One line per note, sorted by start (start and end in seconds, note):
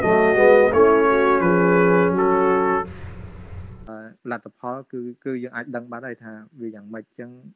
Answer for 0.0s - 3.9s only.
0.00 0.35 F#3
0.00 0.35 A3
0.00 0.71 F#4
0.00 0.72 D#5
0.35 0.70 G#3
0.35 0.70 B3
0.72 1.40 A3
0.72 2.84 C#4
0.72 1.08 E4
0.72 1.40 C#5
1.08 1.43 F#4
1.40 2.11 F3
1.40 2.14 G#4
1.40 2.11 B4
2.11 2.81 F#3
2.11 2.85 F#4
2.17 2.87 A4